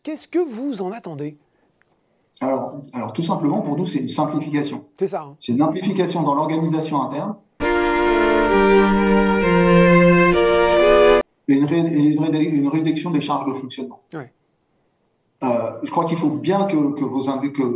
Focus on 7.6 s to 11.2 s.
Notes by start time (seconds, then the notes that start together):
7.60 A#3 D4 F4 A#4
8.06 A3
8.47 G3 G4
8.98 A#4
9.41 F3 F4 C5
9.88 C5
10.33 A#3 A#4 D5
10.76 B3 G#4